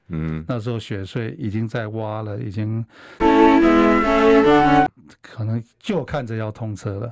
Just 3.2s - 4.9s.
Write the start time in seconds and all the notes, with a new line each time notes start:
3.20 A3 C#4 E4 A4
3.61 G#3 B3 E5
4.01 A3 C#4 A4
4.45 D3 D4 F#5
4.63 C#4